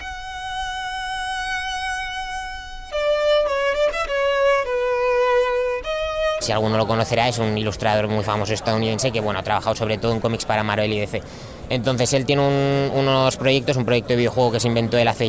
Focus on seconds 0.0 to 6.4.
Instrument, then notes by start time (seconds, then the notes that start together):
violin
0.00 F#5
2.92 D5
3.47 C#5
3.74 D5
3.92 E5
4.07 C#5
4.65 B4
5.84 D#5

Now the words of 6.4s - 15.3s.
si alguno lo conocerá, es un ilustrador muy famoso estadounidense que, bueno, ha trabajado sobre todo en cómics para Marvel y DC. Entonces él tiene un- unos proyectos, un proyecto de videojuego que se inventó él hace